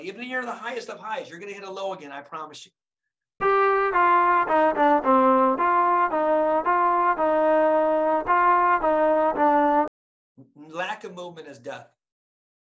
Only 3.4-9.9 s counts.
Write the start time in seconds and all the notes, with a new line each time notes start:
3.40 G4
3.93 F4
4.48 D#4
4.75 D4
5.04 C4
5.57 F4
6.10 D#4
6.64 F4
7.17 D#4
8.27 F4
8.81 D#4
9.35 D4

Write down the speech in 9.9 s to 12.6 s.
Lack of movement is death.